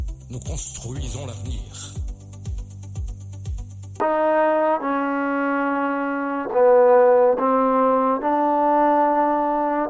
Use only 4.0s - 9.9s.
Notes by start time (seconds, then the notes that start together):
4.00 D#4
4.80 C#4
6.52 B3
7.38 C4
8.21 D4